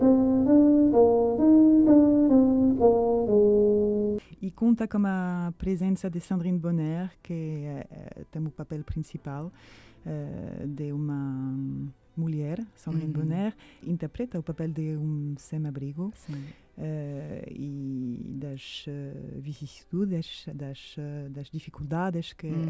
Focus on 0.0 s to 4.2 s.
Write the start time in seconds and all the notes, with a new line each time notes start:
0.00 C4
0.45 D4
0.92 A#3
1.38 D#4
1.86 D4
2.28 C4
2.80 A#3
3.26 G#3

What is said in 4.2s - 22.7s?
e conta com a presença de Sandrine Bonner, que tem o papel principal de uma mulher, Sandrine uhum. Bonner, interpreta o papel de um sem-abrigo uh, e das uh, vicissitudes, das, uh, das dificuldades que uhum.